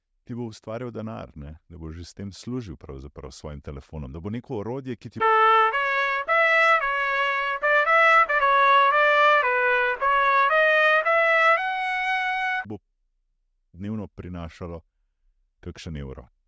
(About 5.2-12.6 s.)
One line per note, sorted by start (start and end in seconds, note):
5.20 5.72 A4
5.72 6.25 C#5
6.27 6.80 E5
6.80 7.59 C#5
7.62 7.85 D5
7.85 8.25 E5
8.28 8.40 D5
8.40 8.91 C#5
8.91 9.42 D5
9.42 9.95 B4
10.00 10.49 C#5
10.49 11.02 D#5
11.05 11.57 E5
11.57 12.63 F#5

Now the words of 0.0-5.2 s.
ti bo ustvarjal denar, ne? da bo že s tem služil s svojim telefonom, da bo neko orodje, ki ti